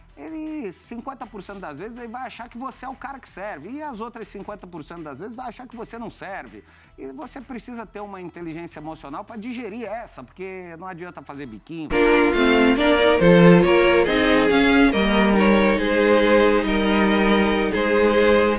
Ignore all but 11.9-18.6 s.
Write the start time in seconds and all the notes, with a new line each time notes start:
11.90 A#3 D4 F4 A#4
12.33 A3 C4 F5
12.76 A#3 D4 A#4 D5
12.99 D#4
13.19 F3 F4 A4 C5
13.61 A#3 A#4 C#5
14.04 C4 D#4 G#4 D#5
14.48 C#4 F5
14.91 G3 A#3 A#4 D#5
15.33 D#4 C#5
15.77 G#3 G#4 C5
16.63 G3 A#4 D#5
17.71 G#3 G#4 C5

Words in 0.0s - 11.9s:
ele 50% das vezes ele vai achar que você é o cara que serve. E as outras 50% das vezes vai achar que você não serve. E você precisa ter uma inteligência emocional para digerir essa, porque não adianta fazer biquinho,